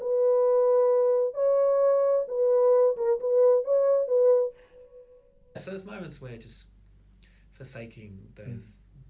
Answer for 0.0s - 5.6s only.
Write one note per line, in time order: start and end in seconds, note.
0.00 1.34 B4
1.34 2.25 C#5
2.28 2.96 B4
2.97 3.19 A#4
3.20 3.64 B4
3.64 4.07 C#5
4.07 4.53 B4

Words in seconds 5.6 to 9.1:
So there's moments where just forsaking those